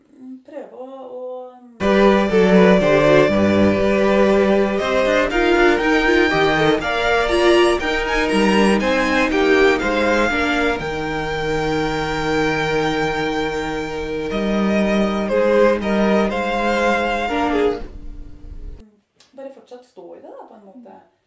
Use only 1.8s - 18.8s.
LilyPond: <<
  \new Staff \with { instrumentName = "violin" } { \time 4/4 \tempo 4 = 120 d''1~ | d''2 dis''4 f''4 | g''2 f''4 ais''4 | g''8 gis''8 ais''4 gis''4 g''4 |
f''2 g''2~ | g''1~ | g''4 dis''2 c''4 | dis''4 f''2. | }
  \new Staff \with { instrumentName = "violin" } { \time 4/4 b'4 a'8 b'8 c''4 b'4~ | b'2 c''4 ais'4~ | ais'4 dis''4 d''2 | ais'2 c''4 g'4 |
c''4 ais'2.~ | ais'1~ | ais'2. gis'4 | ais'4 c''2 ais'8 gis'8 | }
  \new Staff \with { instrumentName = "viola" } { \time 4/4 g'4 a'4 g'8 fis'8 g'4~ | g'2. f'4 | dis'8 f'8 g'8 a'8 ais'4 f'4 | dis'4. d'16 dis'2~ dis'16~ |
dis'4 d'4 dis'2~ | dis'1~ | dis'1~ | dis'2. d'4 | }
  \new Staff \with { instrumentName = "cello" } { \time 4/4 g4 fis4 d4 g,4 | g2 c'8 d'8 dis'8 d'8 | dis'4 dis4 ais2 | dis'4 g4 c'4 ais4 |
gis4 ais4 dis2~ | dis1~ | dis4 g2 gis4 | g4 gis2 ais4 | }
>>